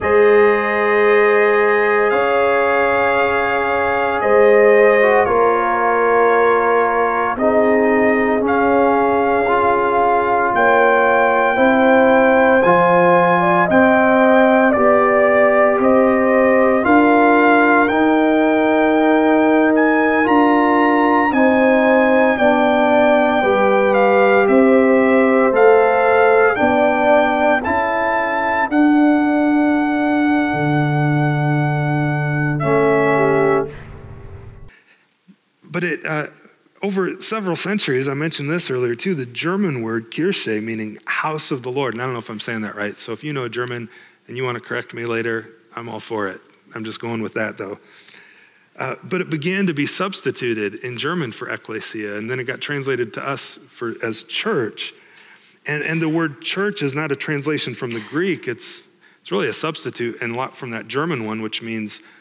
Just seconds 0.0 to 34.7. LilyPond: <<
  \new Staff \with { instrumentName = "trumpet" } { \time 4/4 \tempo 4 = 57 dis''2 f''2 | dis''4 cis''2 dis''4 | f''2 g''2 | gis''4 g''4 d''4 dis''4 |
f''4 g''4.~ g''16 gis''8 ais''8.~ | ais''16 gis''4 g''4. f''8 e''8.~ | e''16 f''4 g''4 a''4 fis''8.~ | fis''2. e''4 | }
  \new Staff \with { instrumentName = "horn" } { \time 4/4 c''2 cis''2 | c''4 ais'2 gis'4~ | gis'2 cis''4 c''4~ | c''8. d''16 dis''4 d''4 c''4 |
ais'1~ | ais'16 c''4 d''4 b'4 c''8.~ | c''4~ c''16 d''4 a'4.~ a'16~ | a'2.~ a'8 g'8 | }
  \new Staff \with { instrumentName = "trombone" } { \time 4/4 gis'1~ | gis'8. fis'16 f'2 dis'4 | cis'4 f'2 e'4 | f'4 c'4 g'2 |
f'4 dis'2~ dis'16 f'8.~ | f'16 dis'4 d'4 g'4.~ g'16~ | g'16 a'4 d'4 e'4 d'8.~ | d'2. cis'4 | }
  \new Staff \with { instrumentName = "tuba" } { \time 4/4 gis2 cis'2 | gis4 ais2 c'4 | cis'2 ais4 c'4 | f4 c'4 b4 c'4 |
d'4 dis'2~ dis'16 d'8.~ | d'16 c'4 b4 g4 c'8.~ | c'16 a4 b4 cis'4 d'8.~ | d'4 d2 a4 | }
>>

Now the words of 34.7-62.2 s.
But it, uh, over several centuries, I mentioned this earlier too, the German word Kirche, meaning house of the Lord. And I don't know if I'm saying that right. So if you know German and you want to correct me later, I'm all for it. I'm just going with that though. Uh, but it began to be substituted in German for ecclesia, and then it got translated to us for, as church. And, and the word church is not a translation from the Greek, it's it's really a substitute and a lot from that German one, which means